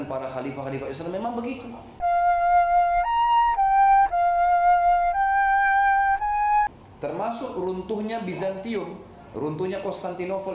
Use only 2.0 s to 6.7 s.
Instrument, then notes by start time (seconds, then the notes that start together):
flute
2.00 F5
3.03 A#5
3.56 G5
4.10 F5
5.13 G5
6.19 G#5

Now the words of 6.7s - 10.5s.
Termasuk runtuhnya Bizantium runtuhnya Konstantinopel